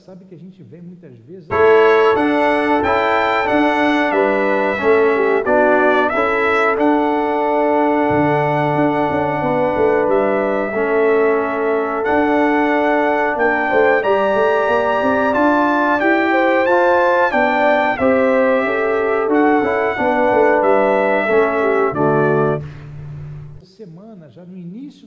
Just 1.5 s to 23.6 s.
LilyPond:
<<
  \new Staff \with { instrumentName = "trumpet" } { \time 4/4 \tempo 4 = 91 cis''4 fis''4 g''4 fis''4 | e''2 d''4 e''4 | fis''1~ | fis''4 e''2. |
fis''2 g''4 ais''4~ | ais''4 a''4 g''4 a''4 | g''4 e''2 fis''4~ | fis''4 e''2 d''4 | }
  \new Staff \with { instrumentName = "horn" } { \time 4/4 a'1 | b'4 a'8 g'8 fis'4 a'4~ | a'1 | b'2 a'2~ |
a'2 ais'8 c''8 d''4~ | d''2~ d''8 c''4. | d''4 c''4 a'2 | b'2 a'8 g'8 fis'4 | }
  \new Staff \with { instrumentName = "trombone" } { \time 4/4 e'4 d'4 e'4 d'4~ | d'4 cis'4 d'4 e'4 | d'1~ | d'2 cis'2 |
d'2. g'4~ | g'4 f'4 g'4 f'4 | d'4 g'2 fis'8 e'8 | d'2 cis'4 a4 | }
  \new Staff \with { instrumentName = "tuba" } { \time 4/4 a4 d'4 cis'4 d'4 | g4 a4 b4 cis'4 | d'2 d4 d'8 cis'8 | b8 a8 g4 a2 |
d'2 ais8 a8 g8 a8 | ais8 c'8 d'4 e'4 f'4 | b4 c'4 cis'4 d'8 cis'8 | b8 a8 g4 a4 d4 | }
>>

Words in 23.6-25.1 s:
a semana, já no início